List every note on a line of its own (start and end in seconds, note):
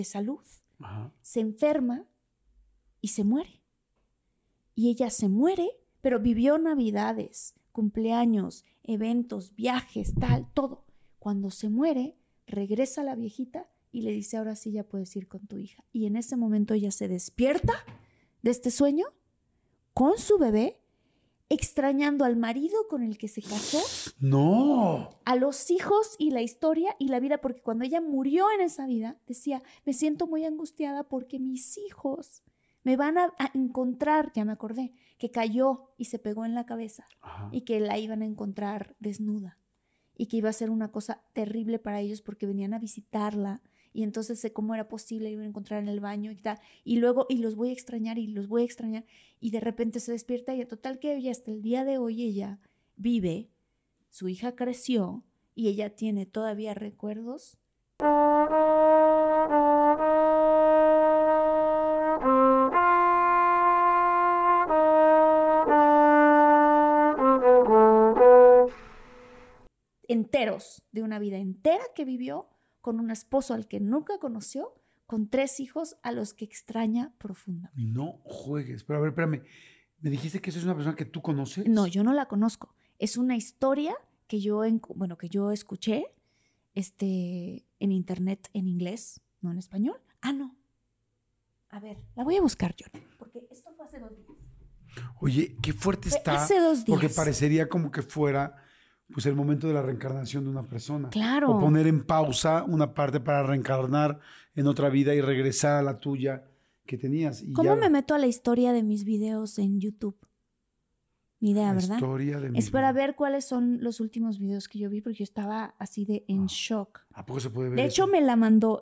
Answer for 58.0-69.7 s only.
58.00 58.49 D4
58.49 59.49 D#4
59.49 59.97 D4
59.97 62.20 D#4
62.21 62.71 C4
62.73 64.67 F4
64.67 65.67 D#4
65.68 67.17 D4
67.18 67.40 C4
67.40 67.65 B3
67.66 68.15 A3
68.17 68.67 B3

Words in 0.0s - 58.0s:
salud, Ajá. se enferma y se muere. Y ella se muere, pero vivió navidades, cumpleaños, eventos, viajes, tal, todo. Cuando se muere, regresa la viejita y le dice, ahora sí ya puedes ir con tu hija. Y en ese momento ella se despierta de este sueño con su bebé, extrañando al marido con el que se casó, No. a los hijos y la historia y la vida, porque cuando ella murió en esa vida, decía, me siento muy angustiada porque mis hijos me van a, a encontrar, ya me acordé, que cayó y se pegó en la cabeza Ajá. y que la iban a encontrar desnuda y que iba a ser una cosa terrible para ellos porque venían a visitarla y entonces sé cómo era posible, iban a encontrar en el baño y tal, y luego, y los voy a extrañar y los voy a extrañar, y de repente se despierta y a total que ella hasta el día de hoy ella vive, su hija creció y ella tiene todavía recuerdos